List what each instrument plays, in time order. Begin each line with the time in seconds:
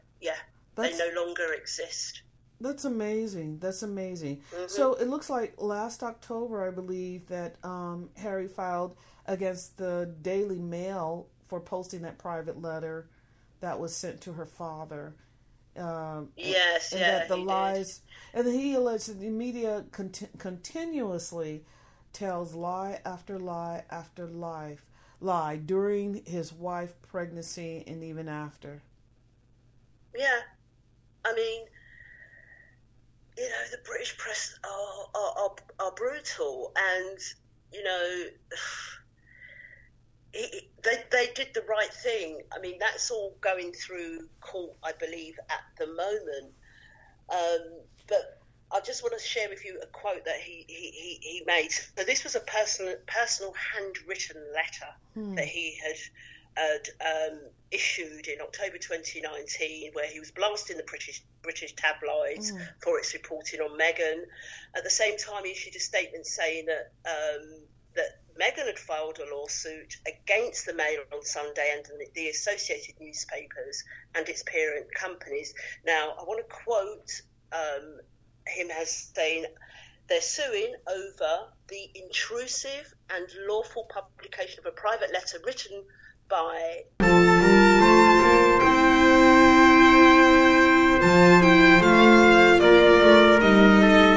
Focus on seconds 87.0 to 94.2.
87.00 double bass F3, viola F4, trumpet A4, violin A5
87.40 double bass G3, trumpet A#4
87.79 double bass A3, trumpet C5
88.20 double bass A#3
88.59 double bass C4, viola E4, violin G5
91.00 double bass F3, viola F4, violin A5
91.41 viola E4, violin G5
91.79 double bass A3, viola F4, violin F5
92.59 double bass A#3, trumpet A#4, violin D5
93.01 double bass A3
93.40 double bass G3, viola D#4, violin D#5
93.81 trumpet A4